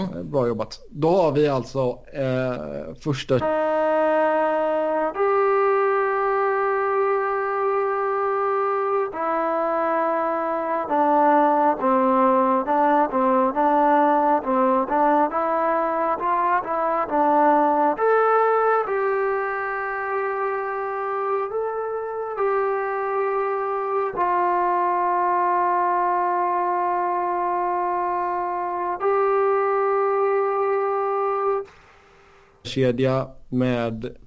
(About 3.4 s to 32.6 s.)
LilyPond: \new Staff \with { instrumentName = "trombone" } { \time 4/4 \tempo 4 = 68 dis'2 g'2~ | g'2~ g'8 e'4.~ | e'8 d'4 c'4 d'8 c'8 d'8~ | d'8 c'8 d'8 e'4 f'8 e'8 d'8~ |
d'8 a'4 g'2~ g'8~ | g'8 a'4 g'2 f'8~ | f'1~ | f'4 g'2. | }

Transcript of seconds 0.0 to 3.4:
Eh, Bra jobbat. Då har vi alltså eh, första